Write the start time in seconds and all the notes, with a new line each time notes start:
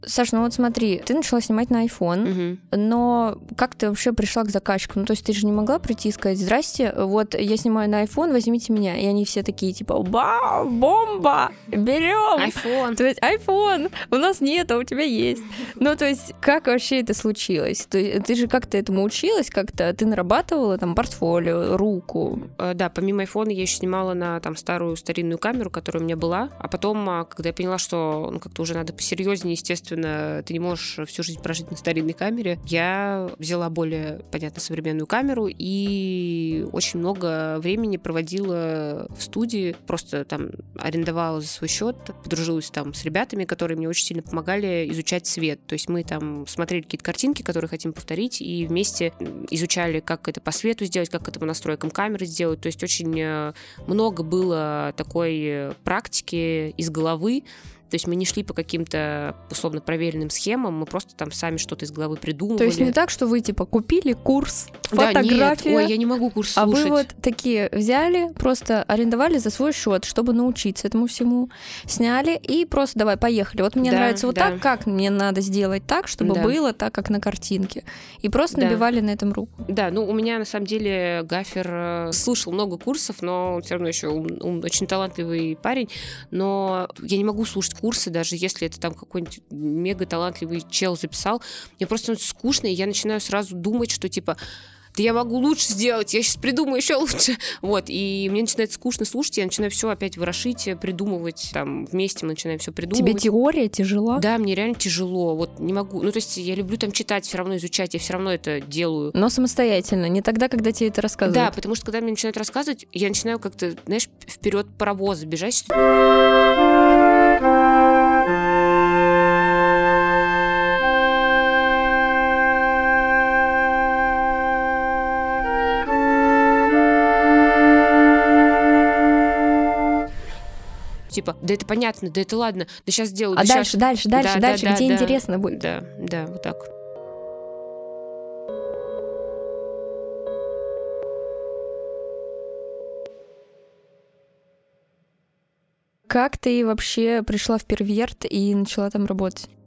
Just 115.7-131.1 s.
115.70 C4 G4 C5 E5
116.55 D4 F4 F5
116.99 A4
117.38 C4 E4 C5 G5
118.24 F3 F4 A5
120.77 C4 E4 G5
125.43 A#4
125.84 C#4 A4 A5
126.66 D4
126.72 F5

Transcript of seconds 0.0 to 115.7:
Саш, ну вот смотри, ты начала снимать на iPhone, угу. но как ты вообще пришла к заказчику? Ну, то есть ты же не могла прийти и сказать, здрасте, вот я снимаю на iPhone, возьмите меня. И они все такие, типа, ба, бомба, берем. iPhone. То есть iPhone. У нас нет, а у тебя есть. Ну, то есть как вообще это случилось? То есть, ты же как-то этому училась, как-то ты нарабатывала там портфолио, руку? Э, да, помимо iPhone я еще снимала на там старую старинную камеру, которая у меня была. А потом, а, когда я поняла, что ну, как-то уже надо посерьезнее, естественно, ты не можешь всю жизнь прожить на старинной камере, я взяла более, понятно, современную камеру и очень много времени проводила в студии, просто там арендовала за свой счет, подружилась там с ребятами, которые мне очень сильно помогали изучать цвет. То есть мы там смотрели какие-то картинки, которые хотим повторить, и вместе изучали, как это по свету сделать, как это по настройкам камеры сделать. То есть очень э, много было такой практики из головы, то есть мы не шли по каким-то условно проверенным схемам, мы просто там сами что-то из головы придумывали. То есть не так, что вы типа купили курс, фотография. Да, нет, ой, я не могу курс слушать. А вы вот такие взяли, просто арендовали за свой счет, чтобы научиться этому всему, сняли и просто давай поехали. Вот мне да, нравится вот да. так, как мне надо сделать так, чтобы да. было так, как на картинке. И просто да. набивали на этом руку. Да, ну у меня на самом деле Гафер э, слушал много курсов, но все равно еще он, он очень талантливый парень, но я не могу слушать курсы, даже если это там какой-нибудь мега талантливый чел записал, мне просто скучно, и я начинаю сразу думать, что типа да я могу лучше сделать, я сейчас придумаю еще лучше. Вот, и мне начинает скучно слушать, я начинаю все опять ворошить, придумывать, там, вместе мы начинаем все придумывать. Тебе теория тяжела? Да, мне реально тяжело, вот не могу, ну, то есть я люблю там читать, все равно изучать, я все равно это делаю. Но самостоятельно, не тогда, когда тебе это рассказывают. Да, потому что когда мне начинают рассказывать, я начинаю как-то, знаешь, вперед паровоза бежать, что